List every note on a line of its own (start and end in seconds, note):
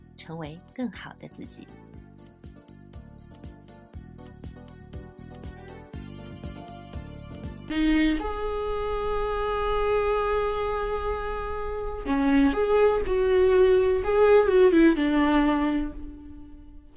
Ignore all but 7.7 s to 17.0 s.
7.70 8.18 D#4
8.19 12.05 G#4
12.05 12.53 C#4
12.53 13.01 G#4
13.06 14.03 F#4
14.03 14.48 G#4
14.48 14.72 F#4
14.72 14.95 E4
14.95 15.92 D4